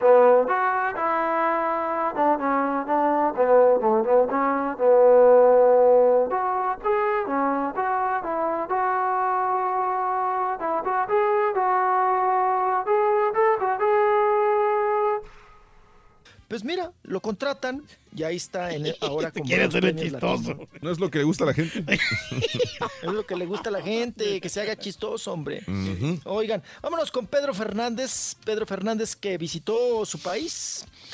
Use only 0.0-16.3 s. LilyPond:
\new Staff \with { instrumentName = "trombone" } { \time 4/4 \tempo 4 = 126 b4 fis'4 e'2~ | e'8 d'8 cis'4 d'4 b4 | a8 b8 cis'4 b2~ | b4~ b16 fis'4 gis'4 cis'8.~ |
cis'16 fis'4 e'4 fis'4.~ fis'16~ | fis'2~ fis'16 e'8 fis'8 gis'8.~ | gis'16 fis'2~ fis'8. gis'4 | a'8 fis'8 gis'2. | }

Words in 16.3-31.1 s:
pues mira, lo contratan y ahí está en el- ahora como quiere premios chistoso. Latino. No es lo que le gusta a la gente. Es lo que le gusta a la gente, que se haga chistoso, hombre. Oigan, vámonos con Pedro Fernández. Pedro Fernández que visitó su país,